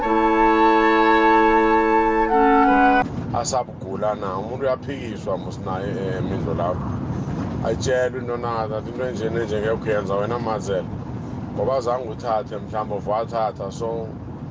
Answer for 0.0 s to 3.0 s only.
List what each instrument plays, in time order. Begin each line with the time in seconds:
0.00 bassoon A3, clarinet E4, oboe C#5, flute A5
2.28 clarinet C#4, oboe A4, flute F#5
2.66 bassoon G#3, oboe B4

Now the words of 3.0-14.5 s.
asabugula na? Umuntu uyaphikiswa musinaye um mindlolavu ayitshelwe into nazo athi into enjeni enjengeke kuyenza wena mazela. Ngoba zange uthathe mhlawumbe of wathatha so